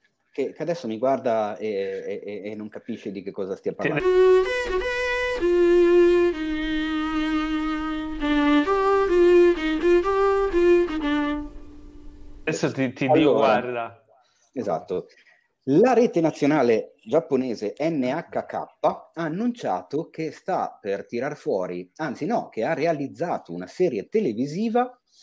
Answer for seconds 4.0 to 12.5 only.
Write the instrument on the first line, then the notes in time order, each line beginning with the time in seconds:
viola
4.00 F#4
4.45 B4
4.69 F#4
4.80 B4
5.40 F4
6.32 D#4
8.20 D4
8.65 G4
9.08 F4
9.56 D#4
9.82 F4
10.03 G4
10.52 F4
10.88 D#4
11.01 D4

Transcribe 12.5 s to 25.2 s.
Che adesso ti, ti allora, Dio guarda. Esatto. La rete nazionale giapponese NHK ha annunciato che sta per tirar fuori, anzi no, che ha realizzato una serie televisiva